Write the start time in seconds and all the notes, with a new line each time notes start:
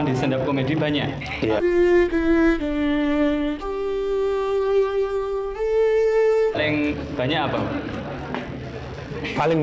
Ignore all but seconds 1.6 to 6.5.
1.60 F4
2.11 E4
2.59 D4
3.60 G4
5.55 A4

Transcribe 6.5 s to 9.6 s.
Paling banyak apa? Paling